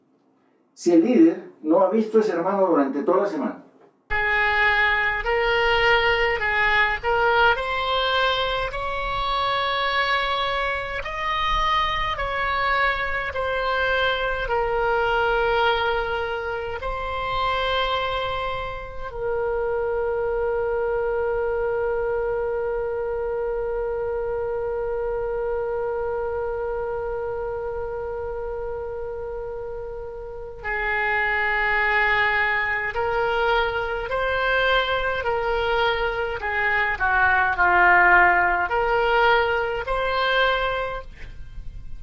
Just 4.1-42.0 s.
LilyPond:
\new Staff \with { instrumentName = "oboe" } { \time 4/4 \tempo 4 = 52 gis'4 ais'4 gis'8 ais'8 c''4 | cis''2 dis''4 cis''4 | c''4 ais'2 c''4~ | c''4 ais'2.~ |
ais'1~ | ais'2. gis'4~ | gis'4 ais'4 c''4 ais'4 | gis'8 fis'8 f'4 ais'4 c''4 | }